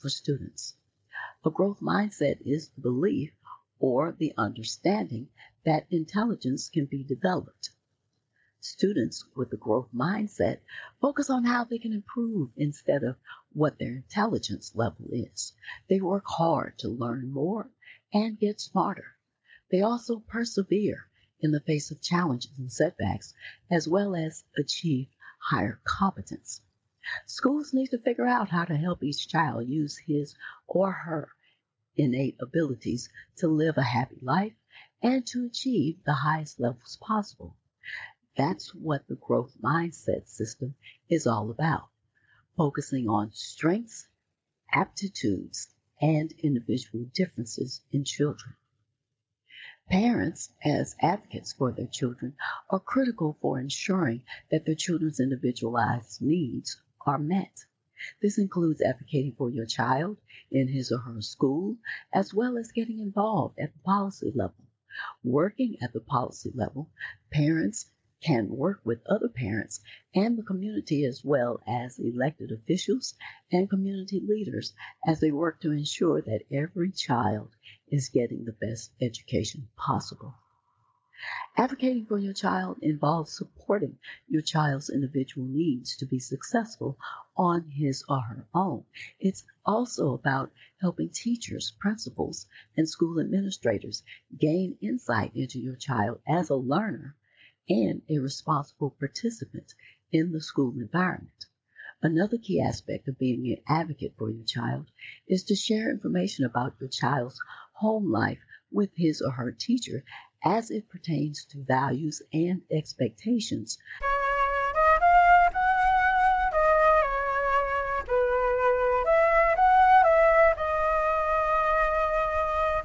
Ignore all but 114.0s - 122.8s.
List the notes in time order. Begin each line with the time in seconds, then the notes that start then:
114.01 C#5
114.73 D#5
114.99 F5
115.52 F#5
116.52 D#5
117.02 C#5
118.07 B4
119.04 E5
119.55 F#5
120.03 E5
120.56 D#5